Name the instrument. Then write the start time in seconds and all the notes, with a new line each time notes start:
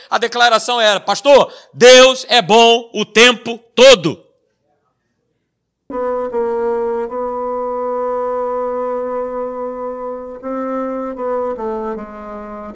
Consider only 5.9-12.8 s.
bassoon
5.90 B3
6.31 A#3
7.08 B3
10.41 C4
11.15 B3
11.56 A3
11.95 G#3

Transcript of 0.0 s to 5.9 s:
A declaração era, pastor, Deus é bom o tempo todo.